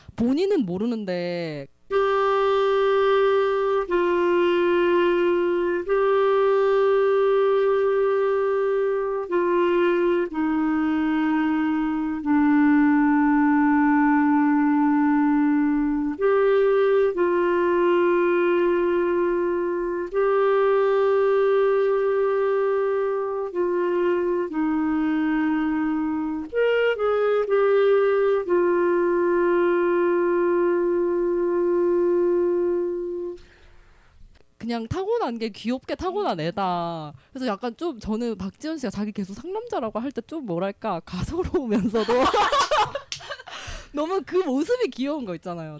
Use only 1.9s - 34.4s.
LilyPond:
\new Staff \with { instrumentName = "clarinet" } { \time 4/4 \tempo 4 = 61 g'2 f'2 | g'2.~ g'8 f'8~ | f'8 dis'2 d'4.~ | d'2~ d'8 g'4 f'8~ |
f'2~ f'8 g'4.~ | g'2 f'4 dis'4~ | dis'4 ais'8 gis'8 g'4 f'4~ | f'1 | }